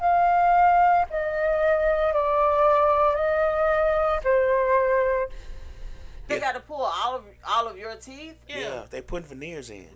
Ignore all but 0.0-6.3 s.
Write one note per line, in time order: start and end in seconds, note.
0.00 1.05 F5
1.10 2.13 D#5
2.13 3.15 D5
3.15 4.20 D#5
4.23 5.29 C5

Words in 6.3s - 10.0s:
they got to pull all of all of your teeth. Yeah. Yeah, they putting veneers in.